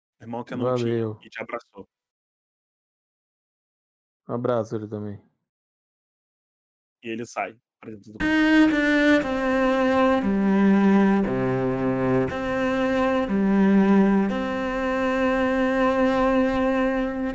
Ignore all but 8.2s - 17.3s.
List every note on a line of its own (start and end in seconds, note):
8.20 8.70 D#4
8.71 9.22 D4
9.22 10.22 C4
10.22 11.24 G3
11.26 12.28 C3
12.30 13.28 C4
13.28 14.29 G3
14.29 17.34 C4